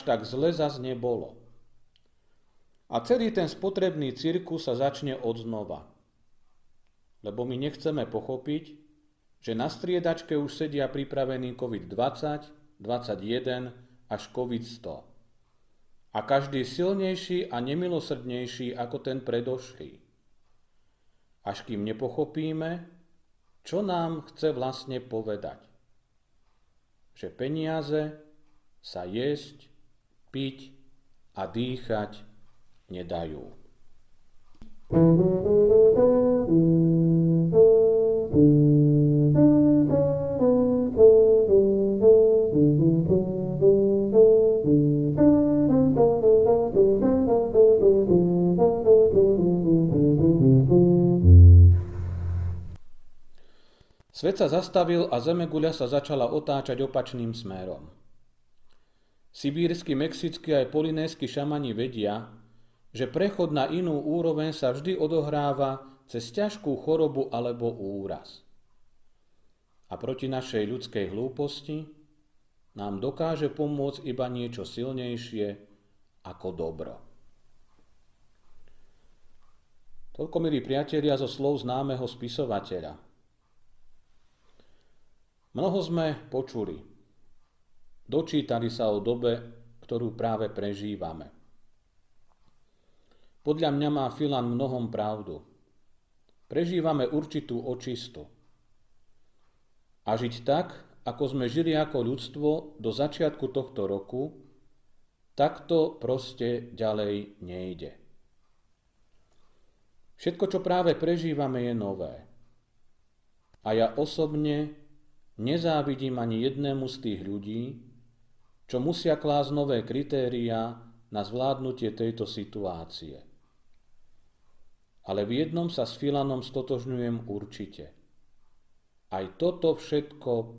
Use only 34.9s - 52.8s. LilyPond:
\new Staff \with { instrumentName = "tuba" } { \time 4/4 \tempo 4 = 114 e8 fis8 gis8 a8 b4 e4~ | e4 a4. d4.~ | d8 d'4 cis'4 b4 a8~ | a8 g4 a4 d8 e8 fis8~ |
fis8 g4 a4 d4 d'8~ | d'8 c'8 ais8 a8 ais8 g8 c'8 ais8 | a8 g8 f4 ais8 a8 g8 f8 | e8 d8 e8 c8 f4 f,4 | }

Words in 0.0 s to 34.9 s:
tak zle zas nebolo. A celý ten spotrebný cirkus sa začne od znova. Lebo my nechceme pochopiť, že na striedačke už sedia pripravený COVID-20, 21 až COVID-100. A každý silnejší a nemilosrdnejší ako ten predošlý. Až kým nepochopíme, čo nám chce vlastne povedať? Že peniaze sa jesť, piť a dýchať nedajú.